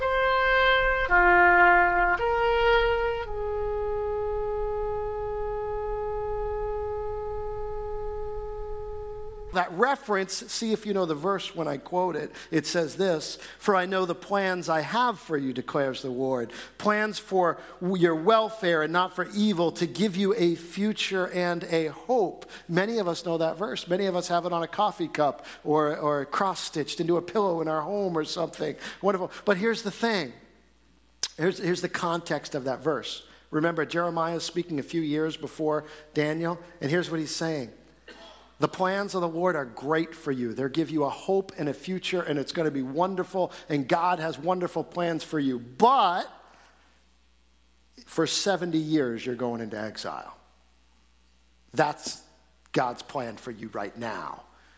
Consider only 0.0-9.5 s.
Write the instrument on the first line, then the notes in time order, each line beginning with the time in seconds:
oboe
0.00 C5
1.08 F4
2.18 A#4
3.26 G#4